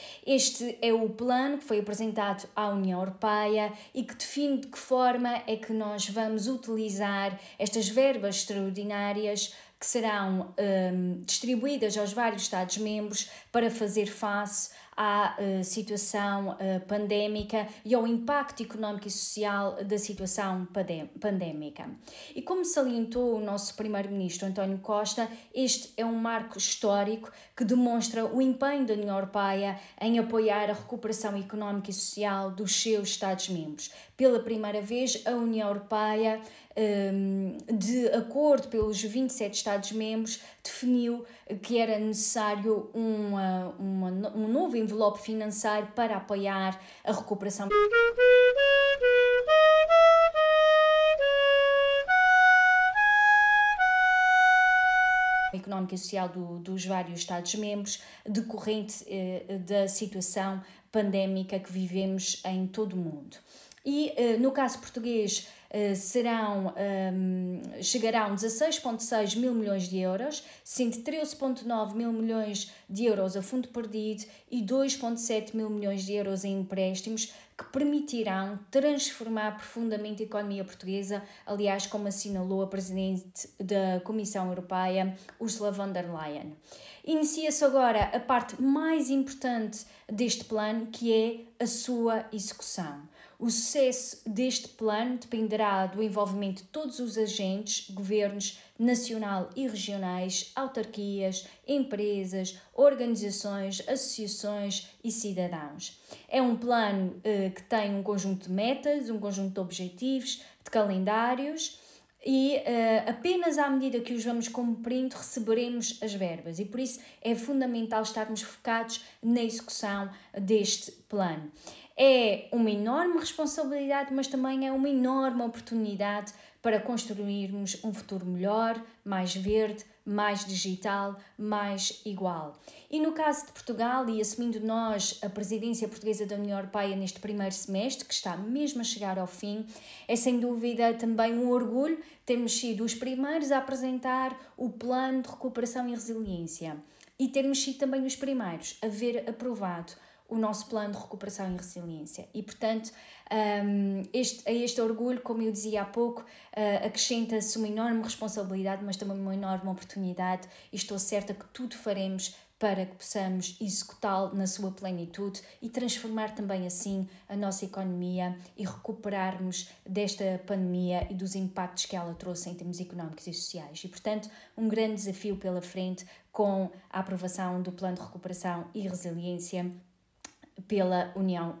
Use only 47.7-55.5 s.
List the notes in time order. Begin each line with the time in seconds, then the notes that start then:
47.70 G#4
47.91 A#4
48.17 B4
48.55 C#5
49.00 B4
49.46 D#5
49.88 E5
50.33 D#5
51.18 C#5
52.07 F#5
52.93 G#5
53.77 F#5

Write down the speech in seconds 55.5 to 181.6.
económica e social do, dos vários Estados-membros, decorrente eh, da situação pandémica que vivemos em todo o mundo. E eh, no caso português, serão, um, ehm, chegarão 16,6 mil milhões de euros, sendo 13,9 mil milhões de euros a fundo perdido e 2,7 mil milhões de euros em empréstimos que permitirão transformar profundamente a economia portuguesa, aliás, como assinalou a Presidente da Comissão Europeia, Ursula von der Leyen. Inicia-se agora a parte mais importante deste plano, que é a sua execução. O sucesso deste plano dependerá do envolvimento de todos os agentes, governos nacional e regionais, autarquias, empresas, organizações, associações e cidadãos. É um plano eh, que tem um conjunto de metas, um conjunto de objetivos, de calendários e uh, apenas à medida que os vamos cumprindo receberemos as verbas e por isso é fundamental estarmos focados na execução deste plano. É uma enorme responsabilidade, mas também é uma enorme oportunidade para construirmos um futuro melhor, mais verde, mais digital, mais igual. E no caso de Portugal, e assumindo nós a presidência portuguesa da União Europeia neste primeiro semestre, que está mesmo a chegar ao fim, é sem dúvida também um orgulho termos sido os primeiros a apresentar o plano de recuperação e resiliência e termos sido também os primeiros a ver aprovado o nosso plano de recuperação e resiliência. E, portanto, um, este, a este orgulho, como eu dizia há pouco, uh, acrescenta-se uma enorme responsabilidade, mas também uma enorme oportunidade, e estou certa que tudo faremos para que possamos executá-lo na sua plenitude e transformar também assim a nossa economia e recuperarmos desta pandemia e dos impactos que ela trouxe em termos económicos e sociais. E, portanto, um grande desafio pela frente com a aprovação do Plano de Recuperação e Resiliência pela União